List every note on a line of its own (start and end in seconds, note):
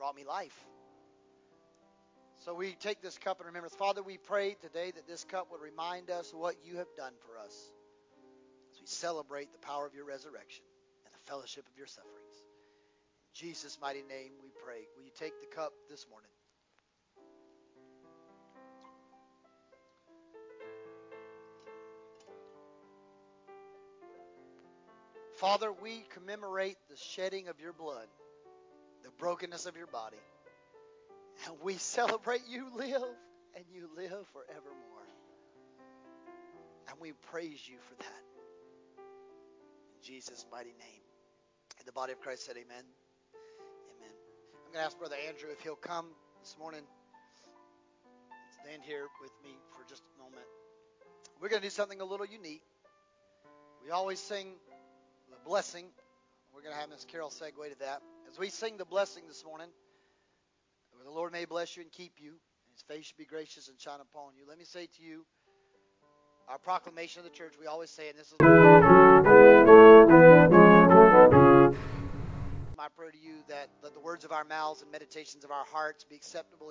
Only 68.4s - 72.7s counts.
68.40 68.81 E3
68.40 68.62 E4
68.40 68.85 G#4
68.40 68.81 B4
68.62 68.82 D4
68.81 69.24 F#3
68.81 69.24 C#4
68.81 69.27 F#4
68.81 69.22 A4
69.24 69.65 G#3
69.24 69.65 B3
69.24 70.29 E4
69.24 69.65 B4
69.65 70.07 A3
69.65 70.06 C#5
70.07 70.48 E3
70.07 70.50 B3
70.07 70.50 B4
70.29 70.49 D4
70.49 70.90 F3
70.49 70.91 G#3
70.49 71.10 C#4
70.49 70.89 C#5
70.89 71.31 F#3
70.89 71.10 A3
70.89 71.30 A4
71.10 71.30 B3
71.10 71.31 D#4
71.30 71.73 C#3
71.30 71.72 C#4
71.30 71.74 F4
71.30 71.72 G#4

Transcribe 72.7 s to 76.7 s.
my prayer to you, that let the words of our mouths and meditations of our hearts be acceptable